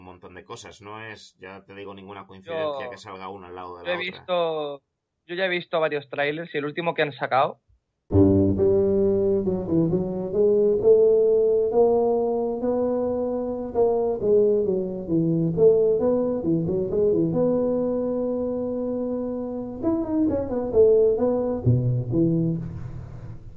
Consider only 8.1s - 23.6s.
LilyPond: \new Staff \with { instrumentName = "tuba" } { \time 4/4 \tempo 4 = 133 g,4 g2 fis8 e8 | fis4 gis4 a2 | ais2 b2~ | b8 ais4 gis4 fis4 e8~ |
e8 a4 b4 e8 fis8 gis8 | e8 b2.~ b8~ | b2 e'8 dis'8 cis'8 b8 | a4 b4 b,4 e4 | }